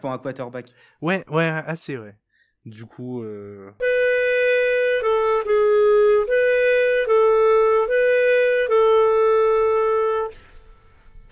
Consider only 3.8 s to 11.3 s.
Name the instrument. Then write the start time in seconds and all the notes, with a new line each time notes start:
clarinet
3.80 B4
5.02 A4
5.45 G#4
6.27 B4
7.07 A4
7.88 B4
8.68 A4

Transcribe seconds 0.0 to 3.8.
pour un quarterback. Ouais, ouais, assez, ouais. Du coup, euh,